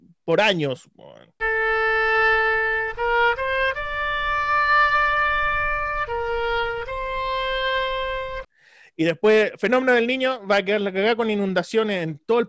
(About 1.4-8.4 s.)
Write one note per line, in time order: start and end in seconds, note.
1.40 2.94 A4
2.97 3.36 A#4
3.36 3.74 C5
3.74 6.08 D5
6.08 6.85 A#4
6.87 8.42 C5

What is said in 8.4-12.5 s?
Y después, fenómeno del niño va a quedar la cagada con inundaciones en todo el